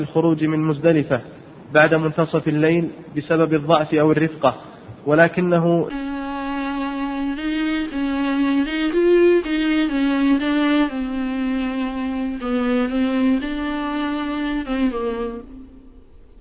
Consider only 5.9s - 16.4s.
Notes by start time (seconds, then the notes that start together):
5.90 C#4
7.37 D#4
7.92 C#4
8.66 D#4
8.92 F4
9.44 D#4
9.88 C#4
10.40 D4
10.88 C4
12.40 B3
12.89 C4
13.41 D4
14.65 C4
14.91 A#3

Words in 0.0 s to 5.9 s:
الخروج من مزدلفة بعد منتصف الليل بسبب الضعف أو الرفقة ولكنه